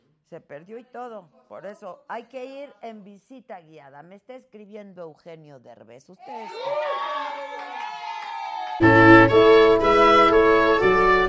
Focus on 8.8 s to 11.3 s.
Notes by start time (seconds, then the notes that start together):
8.80 A2 C#4 E4 A4
9.28 A3 E4 A4 C#5
9.80 G#3 B4 E5
10.29 A3 A4 C#5
10.79 F#3 F#4 D5